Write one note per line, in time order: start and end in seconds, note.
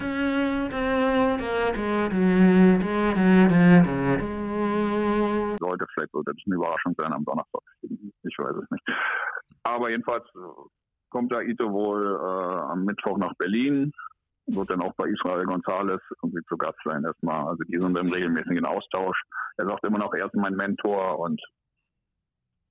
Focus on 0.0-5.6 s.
0.00 0.70 C#4
0.71 1.39 C4
1.39 1.73 A#3
1.76 2.11 G#3
2.11 2.80 F#3
2.81 3.16 G#3
3.16 3.49 F#3
3.49 3.84 F3
3.84 4.19 C#3
4.19 5.58 G#3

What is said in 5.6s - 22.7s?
sollte. Vielleicht sollte das eine Überraschung sein am Donnerstag. Ich weiß es nicht. Aber jedenfalls kommt da Ito wohl äh, am Mittwoch nach Berlin wird dann auch bei Israel González irgendwie zu Gast sein erstmal. Also die sind im regelmäßigen Austausch. Er sagt immer noch, er ist mein Mentor und